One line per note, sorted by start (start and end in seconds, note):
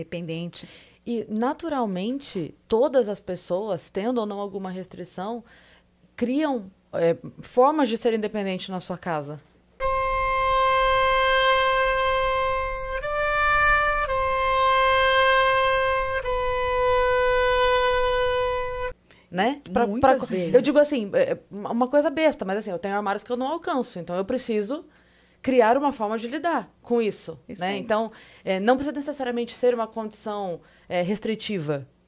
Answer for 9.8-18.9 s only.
9.80 13.01 C5
13.01 14.08 D5
14.08 16.22 C5
16.23 18.91 B4